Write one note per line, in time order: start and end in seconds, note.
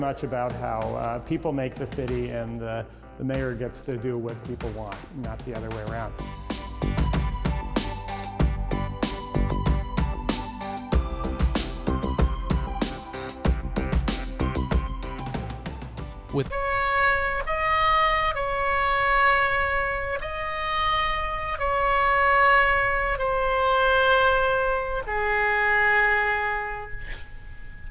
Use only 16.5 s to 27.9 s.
16.50 17.42 C#5
17.46 18.34 D#5
18.34 20.19 C#5
20.21 21.59 D#5
21.59 23.18 C#5
23.18 25.02 C5
25.06 26.91 G#4